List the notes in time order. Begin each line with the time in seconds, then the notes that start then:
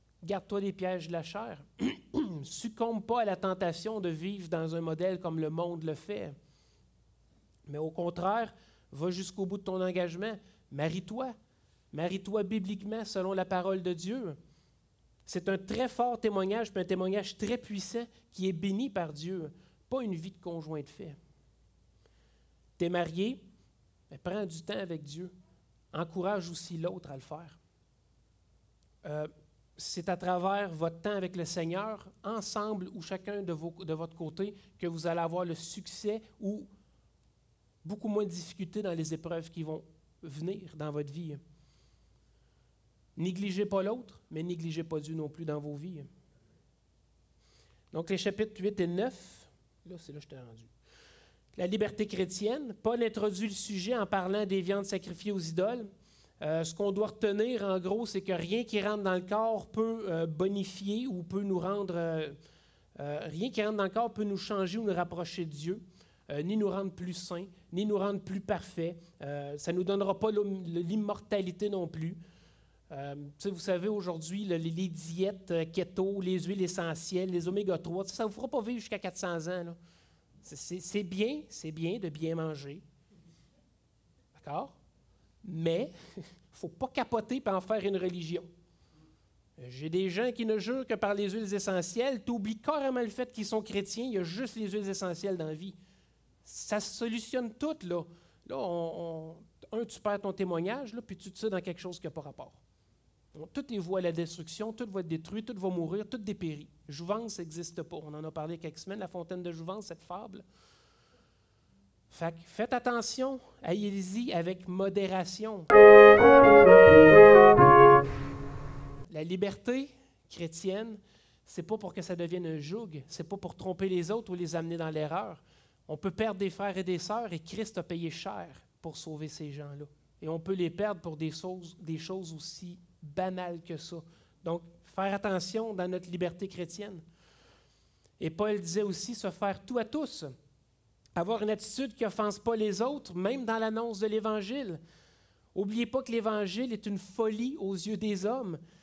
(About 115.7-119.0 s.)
115.70 G#3 G#4 C5 D#5
116.17 A#3 C#4 C#5 F#5
116.42 G#3 F5
116.63 F#3 A#4 D#5
116.86 D#3
117.08 G#3 G#4 C5
117.33 F#4
117.56 C#3 F4 G#4 C#5